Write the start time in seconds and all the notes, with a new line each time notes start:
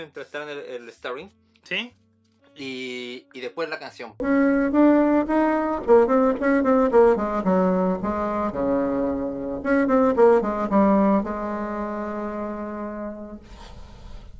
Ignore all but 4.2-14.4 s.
4.20 C#4
4.71 D4
5.27 D#4
5.86 A#3
6.06 C4
6.40 C#4
6.63 C4
6.91 A#3
7.16 G#3
7.44 F#3
8.02 G#3
8.52 C#3
9.63 C#4
9.87 C4
10.16 A#3
10.41 G#3
10.70 G3
11.23 G#3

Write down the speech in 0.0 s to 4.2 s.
mientras está en el, el starring. ¿Sí? Y, y después la canción